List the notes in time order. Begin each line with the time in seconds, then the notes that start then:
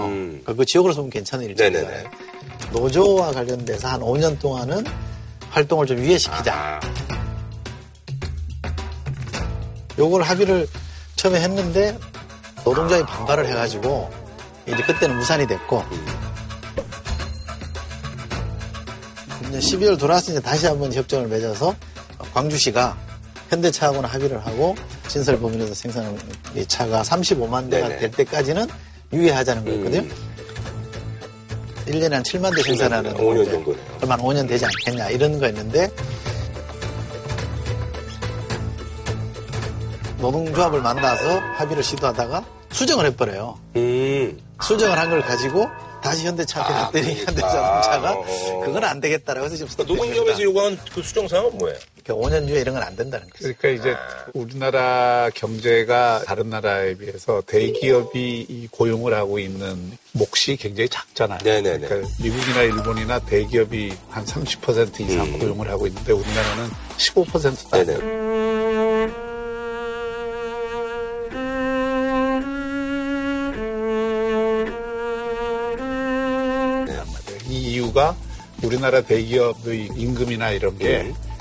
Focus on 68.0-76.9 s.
68.00 A3
69.08 A#3
71.33 C4
72.41 C#4
73.55 A3
74.68 A#3
75.78 C4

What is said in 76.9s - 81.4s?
된단 말이에요. 이 이유가 우리나라 대기업의 임금이나 이런 게 음.